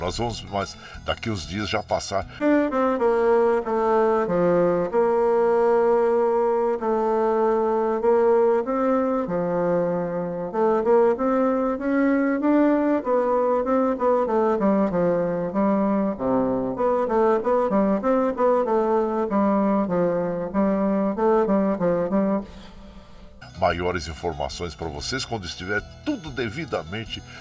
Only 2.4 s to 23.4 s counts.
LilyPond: \new Staff \with { instrumentName = "bassoon" } { \time 4/4 \tempo 4 = 96 d'8 c'8 ais4 a4 f4 | ais2. a4~ | a4 ais4 c'4 f4~ | f4 a8 ais8 c'4 cis'4 |
d'4 b4 c'8 b8 a8 g8 | f4 g4 c4 b8 a8 | b8 g8 c'8 b8 a4 g4 | f4 g4 a8 g8 f8 g8 | }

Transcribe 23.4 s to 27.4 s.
maiores informações para vocês quando estiver tudo devidamente